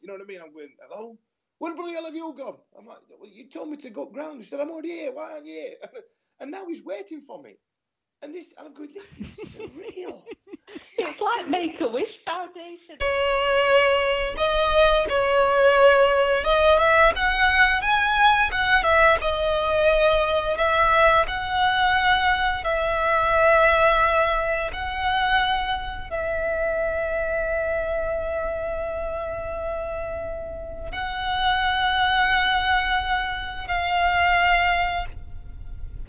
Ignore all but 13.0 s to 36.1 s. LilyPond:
\new Staff \with { instrumentName = "violin" } { \time 4/4 \tempo 4 = 87 cis''2 dis''4 cis''4~ | cis''4 dis''8 e''8 fis''4 gis''4 | fis''8 e''8 dis''2 e''4 | fis''2 e''2~ |
e''4 fis''2 e''4~ | e''1~ | e''2 fis''2~ | fis''2 f''2 | }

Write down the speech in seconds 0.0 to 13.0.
You know what I mean? I'm going, hello? Where the bloody hell have you gone? I'm like, well, you told me to go up ground. He said, I'm already here. Why aren't you here? And now he's waiting for me. And this, and I'm going, this is surreal. It's like Make a Wish Foundation.